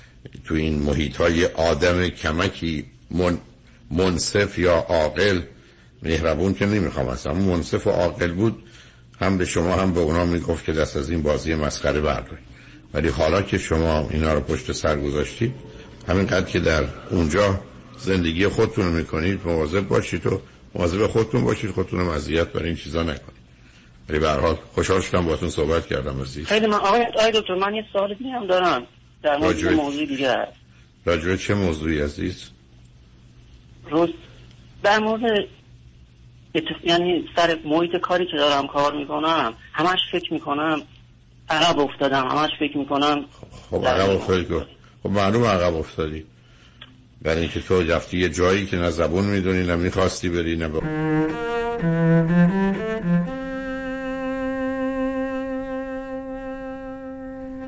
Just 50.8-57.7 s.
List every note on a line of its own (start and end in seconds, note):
50.82 51.30 D#3
51.30 51.79 A#3
51.81 52.28 E3
52.28 52.49 F3
52.49 52.74 G3
52.77 53.02 A3
53.02 53.26 F3
53.26 57.68 C4